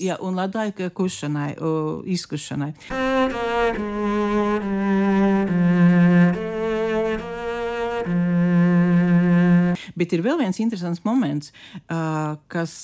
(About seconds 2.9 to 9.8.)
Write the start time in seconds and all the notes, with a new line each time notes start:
2.90 C4
3.31 A#3
3.76 G#3
4.61 G3
5.48 F3
6.34 A3
7.19 A#3
8.05 F3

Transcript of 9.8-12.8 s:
Bet ir vēl viens interesants moments, uh, kas.